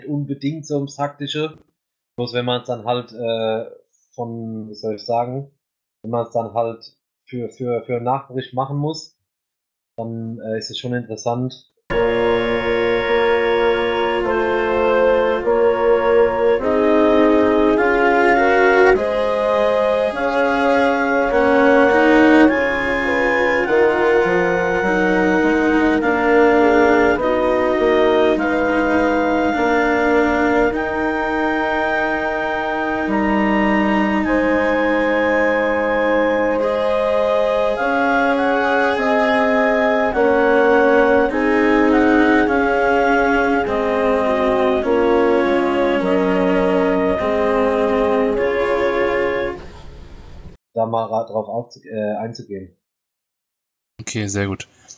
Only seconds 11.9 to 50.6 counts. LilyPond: <<
  \new Staff \with { instrumentName = "clarinet" } { \time 4/4 \tempo 4 = 51 cis''2 c''4 cis''4 | dis''4 f''4 dis''4 f''4 | fis''4 gis''4 fis''2 | f''4 dis''4 f''2 |
g''2 ais''4 gis''4~ | gis''4 dis''4 f''8 fis''8 gis''4 | fis''4 gis''8 fis''8 f''4 dis''4 | cis''4 dis''2 cis''4 | }
  \new Staff \with { instrumentName = "horn" } { \time 4/4 ais'2 c''4 ais'4 | gis'4. ais'8 c''4 cis''4~ | cis''4. b'8 ais'2~ | ais'8 gis'8 fis'4 b'4 ais'4~ |
ais'2. c''4~ | c''2 cis''4 dis''4 | cis''4 gis'2~ gis'8 fis'8 | f'4 ais'4 gis'2 | }
  \new Staff \with { instrumentName = "cello" } { \time 4/4 f'1 | dis'4 f'8 fis'8 gis'2 | cis'8 dis'8 f'2 dis'4 | d'4 dis'2 d'4 |
dis'1~ | dis'4 gis'2. | cis'4 dis'4 cis'4 c'4 | cis'2 c'4 f'4 | }
  \new Staff \with { instrumentName = "bassoon" } { \time 4/4 ais,4 ais4 a4 ais4 | c'4 cis'4 gis4 cis'4 | ais4 cis4 dis8 f8 fis8 gis8 | ais4 b8 ais8 gis4 ais4 |
dis'2 g4 gis4~ | gis2 cis'4 c'4 | ais4 c'4 cis'4 gis4 | ais8 gis8 fis4 gis4 cis4 | }
>>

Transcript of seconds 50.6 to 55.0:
da mal drauf auf, äh, einzugehen. Okay, sehr gut.